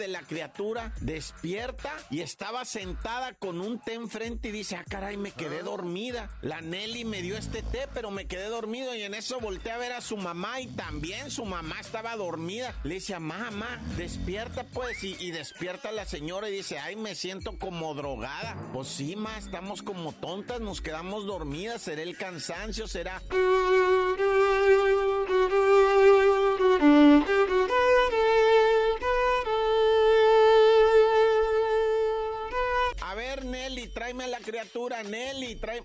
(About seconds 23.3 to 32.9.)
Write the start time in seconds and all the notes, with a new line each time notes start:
23.32 F#4
24.17 G4
25.27 F#4
25.50 G4
26.58 F#4
26.79 D4
27.26 G4
27.48 F#4
27.68 B4
28.10 A4
29.01 B4
29.44 A4
32.50 B4